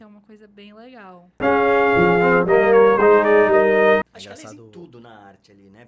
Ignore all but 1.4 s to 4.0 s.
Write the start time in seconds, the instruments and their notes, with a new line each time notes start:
1.40 tuba C#4, trombone C#4, horn G#4, trumpet F5
1.96 tuba F3
2.20 trombone C4
2.45 tuba G3, trombone A#3, horn A#4, trumpet D#5
2.72 trumpet C#5
2.96 tuba G#3, trombone D#4, horn G#4, trumpet C5
3.24 trumpet D5
3.46 tuba G3, horn A#4, trumpet D#5